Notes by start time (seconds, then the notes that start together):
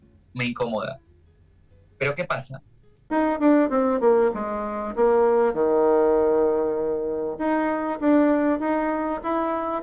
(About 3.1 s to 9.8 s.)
3.10 D#4
3.39 D4
3.69 C4
4.00 A#3
4.34 G#3
4.95 A#3
5.53 D#3
7.38 D#4
8.00 D4
8.59 D#4
9.23 E4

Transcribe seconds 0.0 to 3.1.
me incomoda. Pero ¿qué pasa?